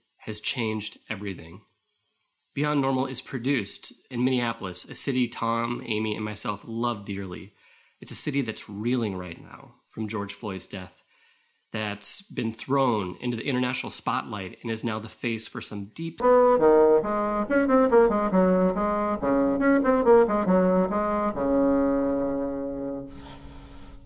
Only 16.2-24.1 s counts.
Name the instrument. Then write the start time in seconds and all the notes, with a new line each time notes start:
bassoon
16.20 B3
16.58 D#3
17.02 G#3
17.49 C#4
17.67 C4
17.90 A#3
18.09 G#3
18.31 F#3
18.74 G#3
19.20 C#3
19.58 C#4
19.84 C4
20.04 A#3
20.27 G#3
20.45 F#3
20.89 G#3
21.34 C#3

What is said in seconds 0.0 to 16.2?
has changed everything. Beyond Normal is produced in Minneapolis, a city Tom, Amy, and myself love dearly. It's a city that's reeling right now from George Floyd's death, that's been thrown into the international spotlight and is now the face for some deep